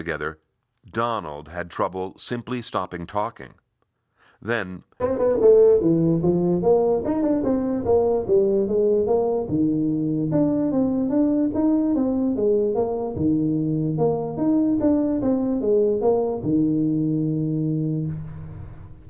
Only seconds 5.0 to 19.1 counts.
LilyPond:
\new Staff \with { instrumentName = "tuba" } { \time 4/4 \tempo 4 = 147 c'8 b8 a4 e4 f4 | ais4 dis'8 d'8 c'4 ais4 | g4 gis4 ais4 dis4~ | dis4 d'4 c'4 d'4 |
dis'4 c'4 gis4 ais4 | dis2 ais4 dis'4 | d'4 c'4 gis4 ais4 | dis1 | }